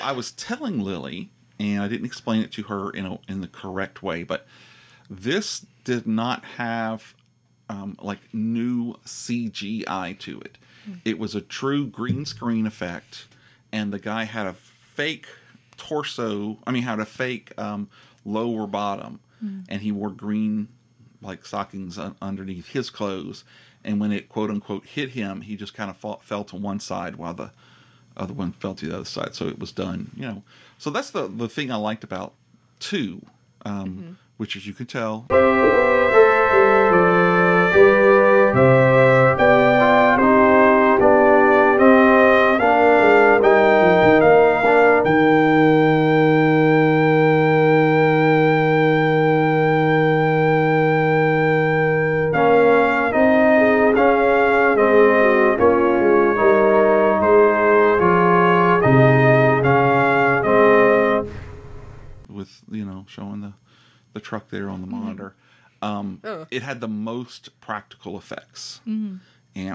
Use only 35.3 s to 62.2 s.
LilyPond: <<
  \new Staff \with { instrumentName = "trumpet" } { \time 4/4 \tempo 4 = 74 e''2 d''2 | e''4 g''4 c''4 d''4 | dis''4 f''4 g''4 f''4 | g''1~ |
g''1~ | g''4 f''4 dis''4 f''4 | dis''4 cis''2 c''4 | cis''4 dis''4 f''4 dis''4 | }
  \new Staff \with { instrumentName = "horn" } { \time 4/4 c''2. b'4 | c''4 d''4 g'2~ | g'4 ais'2.~ | ais'1~ |
ais'1~ | ais'2~ ais'8 gis'4.~ | gis'8 fis'8 f'4 ais'4 gis'4~ | gis'1 | }
  \new Staff \with { instrumentName = "trombone" } { \time 4/4 g'4 a'2 g'4~ | g'4. f'8 dis'4 d'4 | c'4 d'4 dis'4. d'8 | dis'1~ |
dis'1~ | dis'4 cis'4 dis'4 cis'4 | c'4 cis'4 dis'2 | f'4 dis'4 cis'4 c'4 | }
  \new Staff \with { instrumentName = "tuba" } { \time 4/4 c'8 b8 a8 g8 f4 g4 | c4 b4 c'4 b4 | c'4 ais8 gis8 g8 f16 dis16 ais4 | dis1~ |
dis1~ | dis4 ais4 c'4 cis'4 | gis4 ais8 gis8 g4 gis4 | f4 c4 cis4 gis4 | }
>>